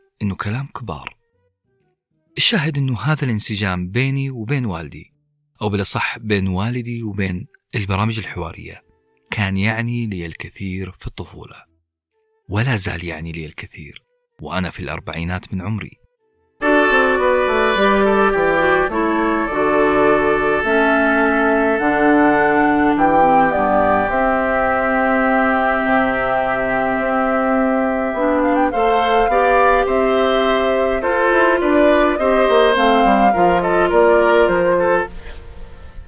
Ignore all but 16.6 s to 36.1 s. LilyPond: <<
  \new Staff \with { instrumentName = "flute" } { \time 4/4 \tempo 4 = 104 d''1 | cis''4 d''2 e''4~ | e''4 fis''2 g''4 | d''4 e''2.~ |
e''1~ | e''8 f''16 g''16 f''2 e''4~ | e''4 c''4 d''4 dis''4 | f''4. dis''8 d''4 c''4 | }
  \new Staff \with { instrumentName = "oboe" } { \time 4/4 a'4 b'4. a'8 g'4 | a'1~ | a'2. g'4~ | g'1~ |
g'1~ | g'4 c''4 d''4 c''4~ | c''4 a'4 b'4 c''4~ | c''4 ais'8 a'8 ais'4. a'8 | }
  \new Staff \with { instrumentName = "clarinet" } { \time 4/4 fis'2 g'4. fis'8 | e'4 fis'2 cis'4~ | cis'4 d'2~ d'8 c'8 | b4 c'2.~ |
c'1 | d'4 a'4 g'2~ | g'4 f'2 g'4 | c'4 f'2. | }
  \new Staff \with { instrumentName = "bassoon" } { \time 4/4 d'8 c'8 b8 a8 g4 e4 | a4 d2 a4~ | a4 d2 e4 | g,4 c'2. |
c2 c'2 | b4 a4 b4 c'4~ | c'4 f'8 e'8 d'4 c'8 ais8 | a8 g8 f4 ais4 f4 | }
>>